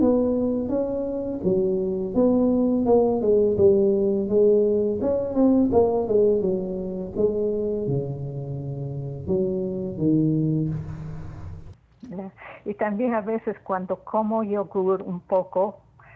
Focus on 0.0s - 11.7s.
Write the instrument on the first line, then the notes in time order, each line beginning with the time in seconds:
tuba
0.00 B3
0.69 C#4
1.43 F#3
2.14 B3
2.85 A#3
3.21 G#3
3.57 G3
4.28 G#3
5.01 C#4
5.34 C4
5.71 A#3
6.07 G#3
6.41 F#3
7.16 G#3
7.87 C#3
9.27 F#3
9.97 D#3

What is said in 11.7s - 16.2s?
Y también a veces cuando como yogur un poco